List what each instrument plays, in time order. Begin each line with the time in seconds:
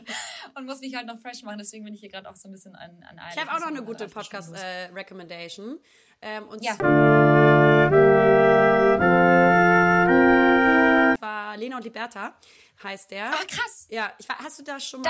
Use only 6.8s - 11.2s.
6.80 tuba D3, horn A3, trumpet F4, clarinet D5
7.89 tuba G3, horn A#3, trumpet G4, clarinet E5
8.98 tuba F3, horn C4, trumpet A4, clarinet F5
9.55 horn F4
10.06 tuba C4, trumpet A#4, clarinet G5
10.63 horn E4